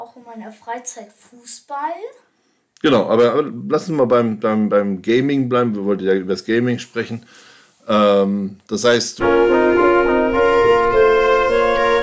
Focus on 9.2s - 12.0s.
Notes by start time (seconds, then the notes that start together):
9.20 A#3 C#4 F4 A#4
9.47 C4 D#4
9.76 C#4 F4
10.07 C4 D#4
10.33 C#4 F4 A#4
10.64 A#3
10.91 A3 C5
11.47 A#3 C#5
11.76 A#4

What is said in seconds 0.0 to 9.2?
auch in meiner Freizeit Fußball. Genau, aber, aber lass uns mal beim, beim, beim Gaming bleiben. Wir wollten ja über das Gaming sprechen. Ähm, das heißt,